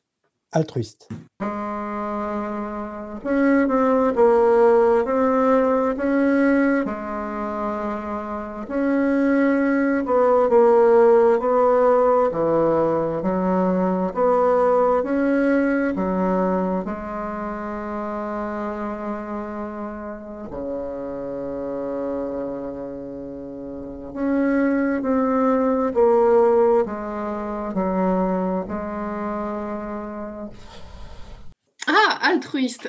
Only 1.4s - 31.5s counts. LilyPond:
\new Staff \with { instrumentName = "bassoon" } { \time 4/4 \tempo 4 = 66 gis2 cis'8 c'8 ais4 | c'4 cis'4 gis2 | cis'4. b8 ais4 b4 | e4 fis4 b4 cis'4 |
fis4 gis2.~ | gis4 cis2.~ | cis4 cis'4 c'4 ais4 | gis4 fis4 gis2 | }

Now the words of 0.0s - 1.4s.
Altruiste.